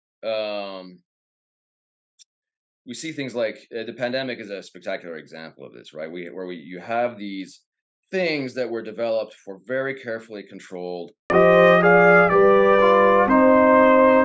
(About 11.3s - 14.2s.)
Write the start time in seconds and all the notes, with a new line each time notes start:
11.30 F3 G4 C5 D#5
11.81 G#4 D5 F5
12.29 G3 G4 B4 D5
12.80 F4
13.26 C4 D#4 C5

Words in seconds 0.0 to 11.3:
um, we see things like uh, the pandemic is a spectacular example of this, right? We where we you have these things that were developed for very carefully controlled,